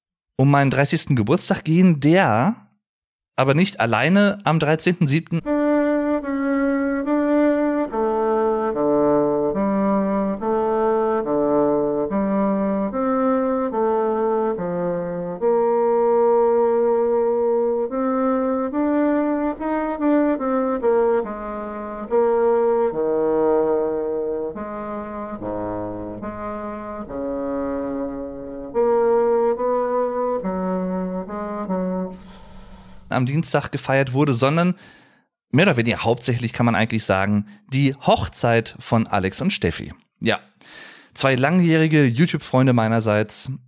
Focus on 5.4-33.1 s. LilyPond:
\new Staff \with { instrumentName = "bassoon" } { \time 4/4 \tempo 4 = 72 d'4 cis'4 d'4 a4 | d4 g4 a4 d4 | g4 c'4 a4 f4 | ais2. c'4 |
d'4 dis'8 d'8 c'8 ais8 gis4 | ais4 dis2 gis4 | gis,4 gis4 cis2 | ais4 b4 fis4 gis8 fis8 | }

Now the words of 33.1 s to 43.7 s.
am Dienstag gefeiert wurde, sondern mehr oder weniger hauptsächlich kann man eigentlich sagen, die Hochzeit von Alex und Steffi. Ja, zwei langjährige YouTube-Freunde meinerseits